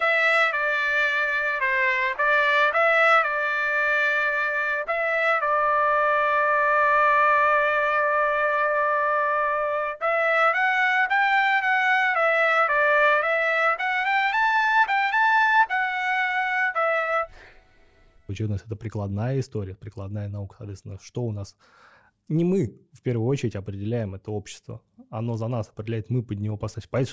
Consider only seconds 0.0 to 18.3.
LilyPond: \new Staff \with { instrumentName = "trumpet" } { \time 4/4 \tempo 4 = 111 e''4 d''2 c''4 | d''4 e''4 d''2~ | d''4 e''4 d''2~ | d''1~ |
d''2~ d''8 e''4 fis''8~ | fis''8 g''4 fis''4 e''4 d''8~ | d''8 e''4 fis''8 g''8 a''4 g''8 | a''4 fis''2 e''4 | }